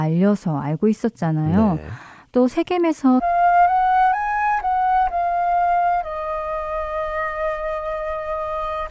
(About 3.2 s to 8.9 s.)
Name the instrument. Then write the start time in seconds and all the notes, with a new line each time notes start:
flute
3.20 F5
3.67 F#5
4.13 G#5
4.61 F#5
5.10 F5
6.03 D#5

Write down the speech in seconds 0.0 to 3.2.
알려서 알고 있었잖아요. 네. 또 세겜에서